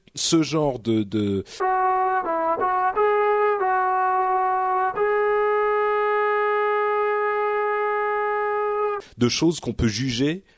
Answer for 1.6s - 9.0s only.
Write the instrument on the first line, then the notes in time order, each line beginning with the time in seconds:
trombone
1.60 F#4
2.24 E4
2.60 F#4
2.95 G#4
3.59 F#4
4.96 G#4